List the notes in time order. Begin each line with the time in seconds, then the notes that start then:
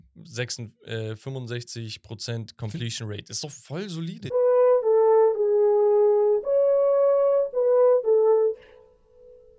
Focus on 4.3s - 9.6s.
4.30 B4
4.83 A4
5.34 G#4
6.43 C#5
7.53 B4
8.04 A4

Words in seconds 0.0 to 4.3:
66, äh, 65% Completion Rate. Ist doch voll solide.